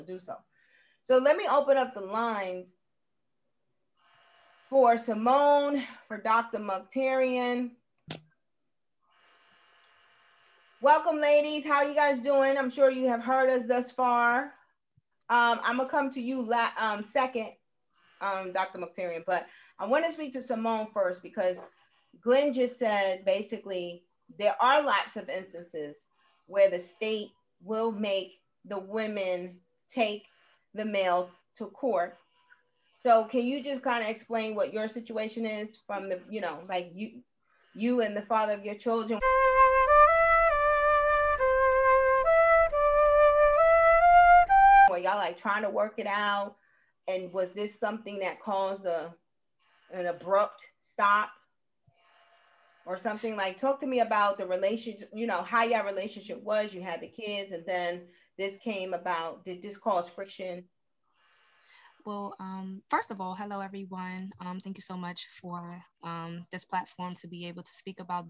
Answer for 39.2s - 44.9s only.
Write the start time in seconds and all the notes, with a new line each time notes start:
39.21 C5
39.87 D5
40.06 E5
40.50 D5
41.38 C5
42.24 E5
42.71 D5
43.57 E5
44.01 F5
44.48 G5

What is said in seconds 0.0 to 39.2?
do so. So let me open up the lines for Simone, for Dr. Mokhtarian. Welcome, ladies. How you guys doing? I'm sure you have heard us thus far. Um, I'm gonna come to you la- um, second, um, Dr. Mokhtarian, but I want to speak to Simone first because Glenn just said basically there are lots of instances where the state will make the women take the male to court. So can you just kind of explain what your situation is from the, you know, like you you and the father of your children